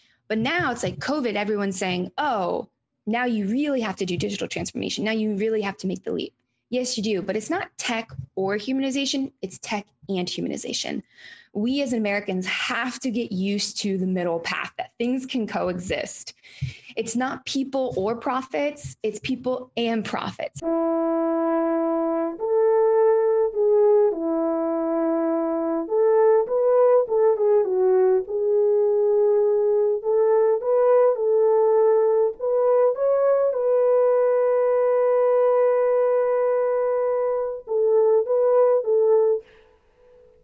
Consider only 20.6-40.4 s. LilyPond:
\new Staff \with { instrumentName = "horn" } { \time 4/4 \tempo 4 = 102 e'2. a'4~ | a'4 gis'4 e'2~ | e'4 a'4 b'4 a'8 gis'8 | fis'4 gis'2. |
a'4 b'4 a'2 | b'4 cis''4 b'2~ | b'1~ | b'4 a'4 b'4 a'4 | }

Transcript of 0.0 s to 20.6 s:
But now it's like COVID, everyone's saying, oh, now you really have to do digital transformation. Now you really have to make the leap. Yes, you do, but it's not tech or humanization, it's tech and humanization. We as Americans have to get used to the middle path that things can coexist. It's not people or profits, it's people and profits.